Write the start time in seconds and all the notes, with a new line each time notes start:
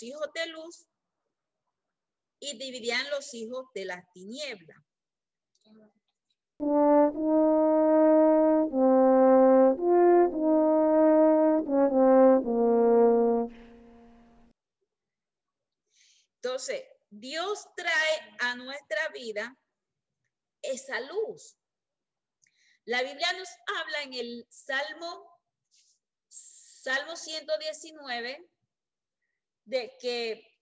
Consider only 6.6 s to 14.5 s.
6.60 D4
7.14 D#4
8.70 C4
9.77 F4
10.32 D#4
11.66 C#4
11.89 C4
12.44 A#3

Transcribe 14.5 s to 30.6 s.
Entonces, Dios trae a nuestra vida esa luz. La Biblia nos habla en el Salmo, Salmo 119, de que